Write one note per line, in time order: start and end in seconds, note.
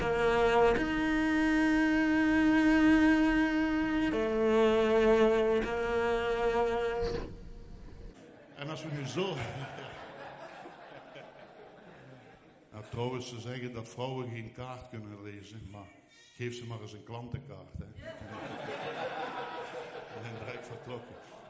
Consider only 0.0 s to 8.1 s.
0.00 0.75 A#3
0.77 4.12 D#4
4.12 5.62 A3
5.64 7.14 A#3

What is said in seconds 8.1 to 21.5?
En als we nu zo... nou, trouwens, ze zeggen dat vrouwen geen kaart kunnen lezen, maar geef ze maar eens een klantenkaart. Hè. en direct vertrokken.